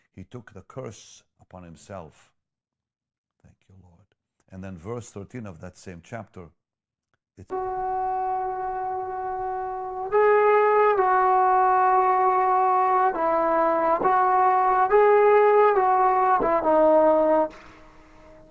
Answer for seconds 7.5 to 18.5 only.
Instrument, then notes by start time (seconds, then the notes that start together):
trombone
7.50 F#4
10.11 G#4
10.97 F#4
13.14 E4
14.03 F#4
14.89 G#4
15.75 F#4
16.41 E4
16.62 D#4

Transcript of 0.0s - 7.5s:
he took the curse upon himself. Thank you, Lord. And then verse 13 of that same chapter, it